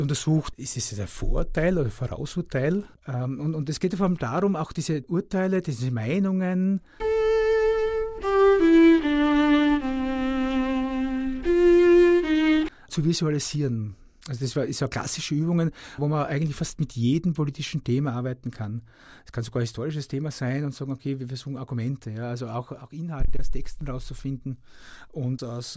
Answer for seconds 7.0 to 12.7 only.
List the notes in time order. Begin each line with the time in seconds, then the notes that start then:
7.00 A4
8.22 G4
8.60 E4
9.02 D4
9.80 C4
11.45 F4
12.23 D#4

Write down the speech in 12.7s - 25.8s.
zu visualisieren. Also das ist ja klassische Übungen, wo man eigentlich fast mit jedem politischen Thema arbeiten kann. Es kann sogar ein historisches Thema sein und sagen, okay, wir versuchen Argumente, ja, also auch, auch Inhalte aus Texten rauszufinden und aus